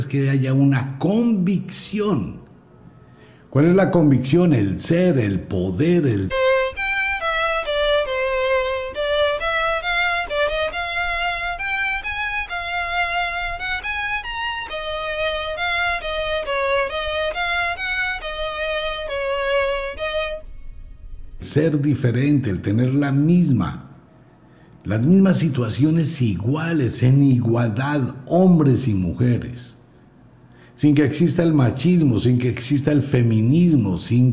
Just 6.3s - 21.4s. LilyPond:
\new Staff \with { instrumentName = "violin" } { \time 4/4 \tempo 4 = 136 c''4 g''4 e''4 d''4 | c''2 d''4 e''4 | f''4 d''8 dis''8 f''2 | g''4 gis''4 f''2~ |
f''8 fis''8 gis''4 ais''4 dis''4~ | dis''4 f''4 dis''4 cis''4 | dis''4 f''4 fis''4 dis''4~ | dis''4 cis''2 dis''4 | }